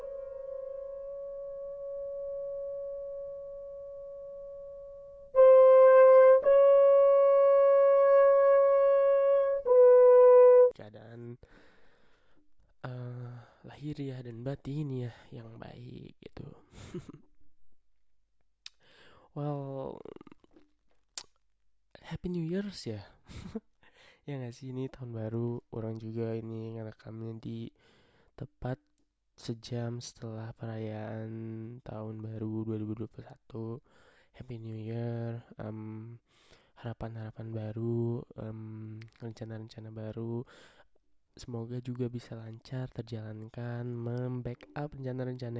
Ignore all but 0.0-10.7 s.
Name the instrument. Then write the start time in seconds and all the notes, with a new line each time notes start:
horn
0.00 C#5
5.34 C5
6.43 C#5
9.65 B4